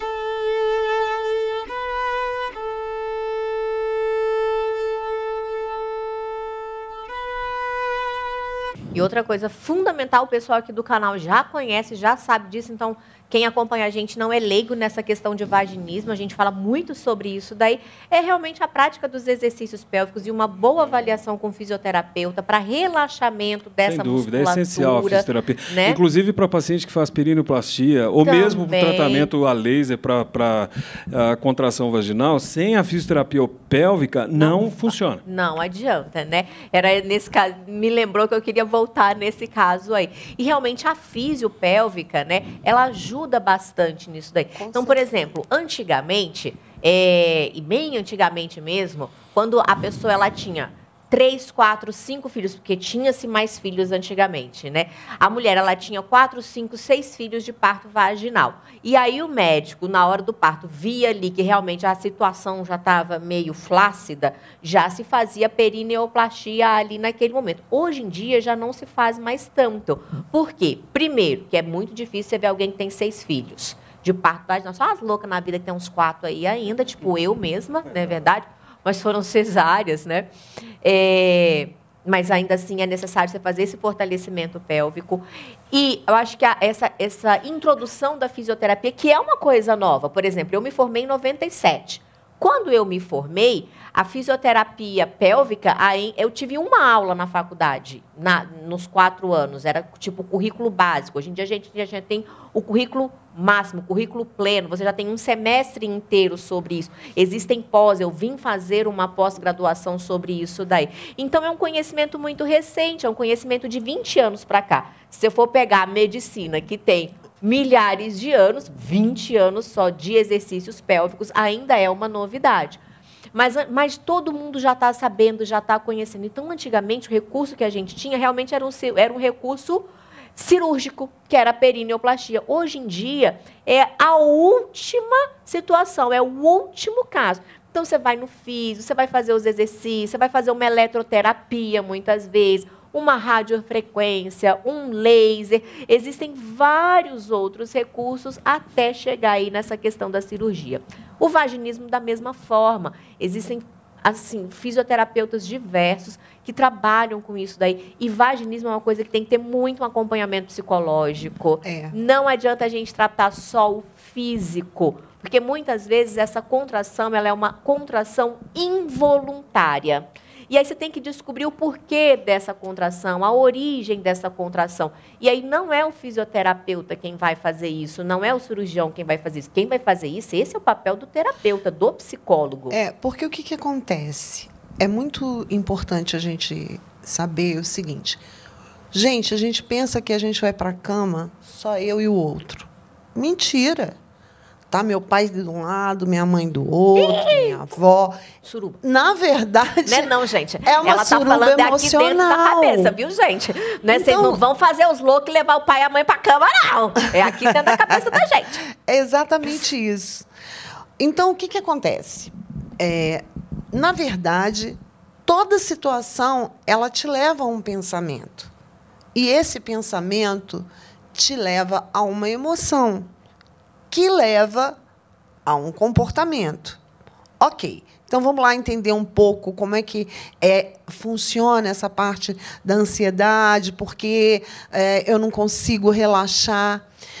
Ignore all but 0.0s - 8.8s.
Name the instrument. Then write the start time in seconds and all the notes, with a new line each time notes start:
violin
0.00 A4
1.68 B4
2.54 A4
7.08 B4